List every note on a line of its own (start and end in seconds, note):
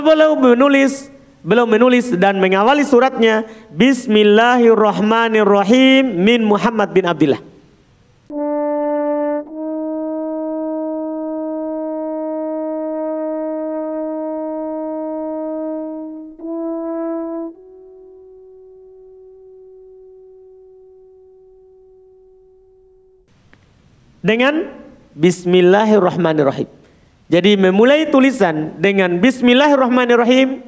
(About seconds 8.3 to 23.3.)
8.30 9.45 D4
9.46 16.38 D#4
16.39 17.54 E4
17.54 23.28 F#4